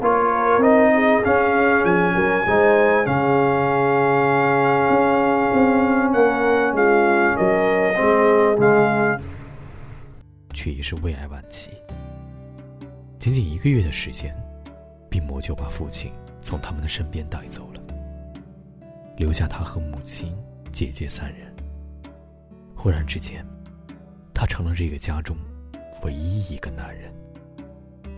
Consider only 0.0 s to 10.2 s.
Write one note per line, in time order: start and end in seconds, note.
0.00 0.57 A#3
0.00 0.61 F4
0.00 0.92 A#4
0.00 0.62 C#5
0.57 1.18 C4
0.57 1.22 D#4
0.57 1.23 D#5
0.94 2.15 G#4
1.23 2.46 C#4
1.23 1.84 C#4
1.23 1.85 F5
1.84 2.14 F3
1.84 3.06 G#5
2.15 2.46 F#3
2.15 2.45 A#4
2.46 3.06 G#3
2.46 3.04 D#4
2.46 3.08 C5
3.04 4.89 C#3
3.04 7.94 C#4
3.04 6.14 G#4
3.04 6.12 F5
4.89 5.50 C#4
5.53 6.14 C4
6.12 6.73 A#3
6.12 6.75 A#4
6.12 6.73 F#5
6.73 7.34 G#3
6.73 7.35 F4
6.73 7.37 F5
7.35 7.99 F#3
7.35 7.96 A#4
7.35 8.59 D#5
7.95 8.58 G#3
7.95 8.56 C4
7.95 9.18 G#4
8.57 9.19 C#3
8.57 9.19 G#3
8.57 9.21 F5